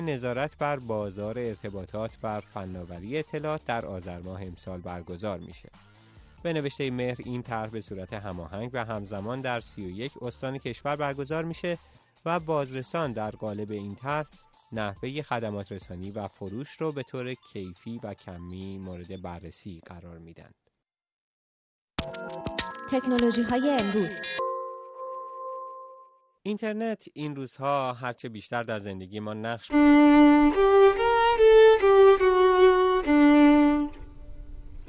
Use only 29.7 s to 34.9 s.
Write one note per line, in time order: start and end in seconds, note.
29.70 30.53 D4
30.54 30.96 G4
30.97 31.38 A#4
31.38 31.79 A4
31.80 32.20 G4
32.20 33.03 F#4
33.05 33.88 D4